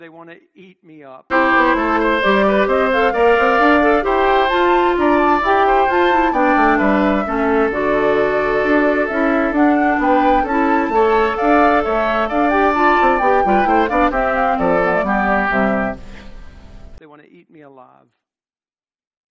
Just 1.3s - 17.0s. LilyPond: <<
  \new Staff \with { instrumentName = "flute" } { \time 4/4 \tempo 4 = 131 c''2 d''4 dis''8 f''8~ | f''2 g''4 a''4 | ais''8 a''8 g''4 a''4 g''4 | e''2 d''2~ |
d''4 e''4 fis''4 g''4 | a''2 f''4 e''4 | f''8 g''8 a''4 g''4. f''8 | e''8 f''8 d''2 e''4 | }
  \new Staff \with { instrumentName = "oboe" } { \time 4/4 g'4 a'8 c''4 b'8 c''4 | d''2 c''2 | d''4. c''4. d''4 | b'4 a'2.~ |
a'2. b'4 | a'4 cis''4 d''4 cis''4 | d''2~ d''8 b'8 c''8 d''8 | g'4 a'4 g'2 | }
  \new Staff \with { instrumentName = "clarinet" } { \time 4/4 e'2 g'4. a'8 | ais'4. a'8 g'4 f'4~ | f'4 g'4 f'8 e'8 d'4~ | d'4 cis'4 fis'2~ |
fis'4 e'4 d'2 | e'4 a'2.~ | a'8 g'8 f'4 g'8 f'8 e'8 d'8 | c'4. b16 a16 b4 g4 | }
  \new Staff \with { instrumentName = "bassoon" } { \time 4/4 c'8 b8 a4 g4 c'4 | ais8 c'8 d'4 e'4 f'4 | d'4 e'4 f'4 b8 a8 | g4 a4 d2 |
d'4 cis'4 d'4 b4 | cis'4 a4 d'4 a4 | d'4. c'8 b8 g8 a8 b8 | c'4 f4 g4 c4 | }
>>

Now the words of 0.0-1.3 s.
They want to eat me up.